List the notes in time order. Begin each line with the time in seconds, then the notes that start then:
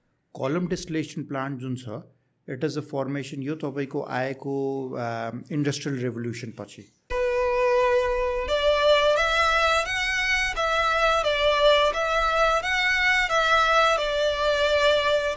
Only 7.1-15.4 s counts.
7.10 B4
8.48 D5
9.16 E5
9.85 F#5
10.55 E5
11.23 D5
11.93 E5
12.62 F#5
13.29 E5
13.97 D5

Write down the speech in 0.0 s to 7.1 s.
column distillation plant जुन छ इट इज अ फर्मेसन यो तपाईँको आएको इन्डस्ट्रियल रेभोल्युसन पछि।